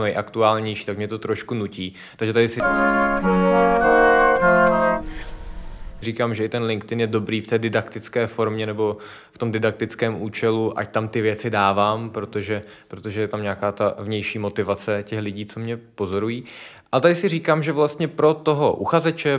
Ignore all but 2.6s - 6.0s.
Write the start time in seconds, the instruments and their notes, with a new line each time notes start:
2.60 bassoon C#3, clarinet G#3, oboe F4, flute C#5
3.20 clarinet F#3, bassoon F#3, oboe C#4, flute A#4
3.49 clarinet A#3
3.79 bassoon D#3, oboe F#4, flute C5
4.40 bassoon F3, clarinet A3, oboe F4
4.69 oboe D#4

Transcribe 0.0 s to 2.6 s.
nejaktuálnější, tak mě to trošku nutí. Takže tady si